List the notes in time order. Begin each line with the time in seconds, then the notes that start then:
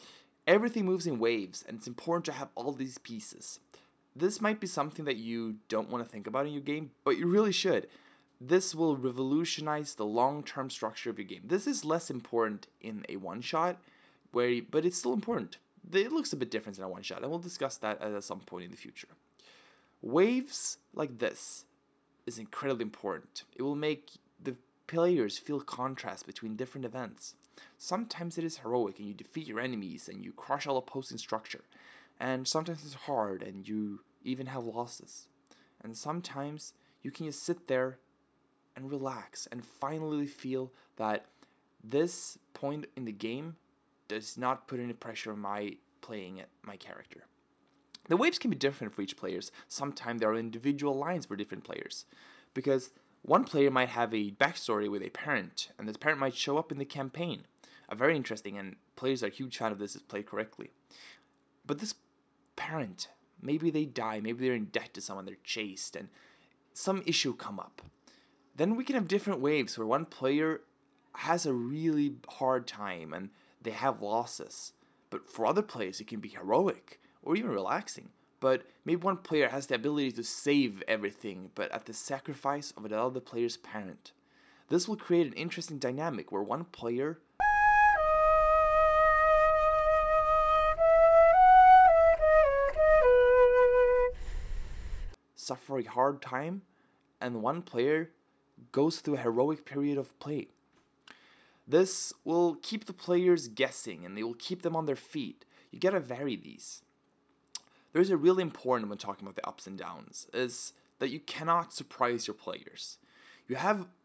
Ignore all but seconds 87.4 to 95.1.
87.40 G#5
87.95 D#5
90.76 E5
91.33 F#5
91.87 E5
92.18 D#5
92.43 C#5
92.75 D#5
93.01 B4